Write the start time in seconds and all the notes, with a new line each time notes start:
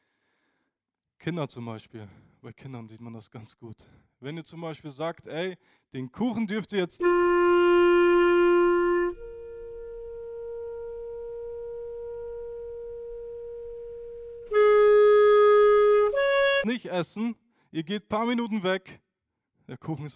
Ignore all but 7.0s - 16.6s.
7.00 F4
9.11 A#4
14.50 G#4
16.12 C#5